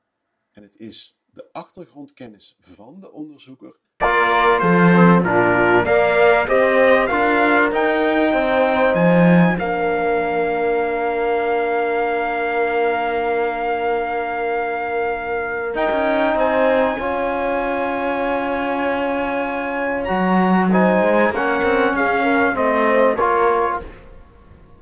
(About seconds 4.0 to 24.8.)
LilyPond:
<<
  \new Staff \with { instrumentName = "trumpet" } { \time 4/4 \tempo 4 = 97 d''4 c''4 ais'4 f''4 | dis''4 f''4 g''2 | gis''4 f''2.~ | f''1~ |
f''2. g''4 | gis''1~ | gis''2 ais''4 gis''4 | fis''4 f''4 dis''4 cis''4 | }
  \new Staff \with { instrumentName = "horn" } { \time 4/4 ais'4 a'4 f'4 d''4 | c''4 ais'2 c''4~ | c''4 ais'2.~ | ais'1~ |
ais'1 | c''4 cis''2.~ | cis''2. c''4 | ais'4 gis'8 ais'8 c''4 ais'4 | }
  \new Staff \with { instrumentName = "trombone" } { \time 4/4 f'4. c'8 d'4 ais'4 | g'4 f'4 dis'2~ | dis'4 d'2.~ | d'1~ |
d'2. dis'4~ | dis'4 f'2.~ | f'2 fis'4 dis'4 | cis'2 c'4 f'4 | }
  \new Staff \with { instrumentName = "cello" } { \time 4/4 ais4 f4 ais,4 ais4 | c'4 d'4 dis'4 c'4 | f4 ais2.~ | ais1~ |
ais2. dis'16 cis'8. | c'4 cis'2.~ | cis'2 fis4. gis8 | ais8 c'8 cis'4 a4 ais4 | }
>>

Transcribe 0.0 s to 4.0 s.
en het is de achtergrondkennis van de onderzoeker